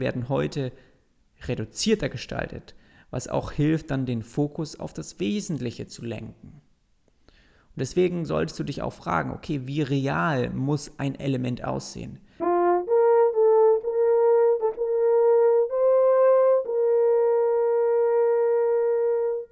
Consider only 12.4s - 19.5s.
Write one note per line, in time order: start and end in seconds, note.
12.40 12.86 F4
12.87 13.33 A#4
13.33 13.80 A4
13.83 14.60 A#4
14.60 14.72 A4
14.77 15.69 A#4
15.69 16.64 C5
16.65 19.48 A#4